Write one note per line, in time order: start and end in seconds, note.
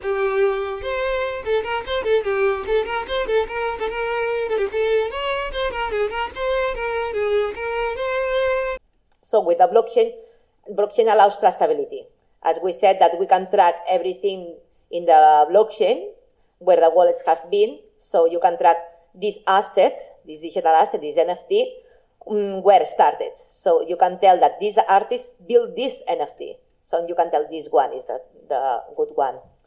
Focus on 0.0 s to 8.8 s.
0.02 0.82 G4
0.82 1.43 C5
1.45 1.63 A4
1.63 1.84 A#4
1.86 2.03 C5
2.03 2.24 A4
2.24 2.64 G4
2.66 2.85 A4
2.85 3.06 A#4
3.07 3.27 C5
3.27 3.47 A4
3.47 3.78 A#4
3.79 3.89 A4
3.89 4.48 A#4
4.48 4.57 A4
4.57 4.67 G4
4.72 5.10 A4
5.10 5.51 C#5
5.52 5.71 C5
5.71 5.91 A#4
5.91 6.10 G#4
6.10 6.30 A#4
6.35 6.75 C5
6.75 7.13 A#4
7.13 7.54 G#4
7.55 7.96 A#4
7.96 8.77 C5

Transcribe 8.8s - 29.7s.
So with a blockchain, blockchain allows traceability. As we said that we can track everything in the blockchain where the wallets have been. So you can track this asset, this digital asset, this NFT, um, where started. So you can tell that this artist built this NFT. So you can tell this one is the, the good one.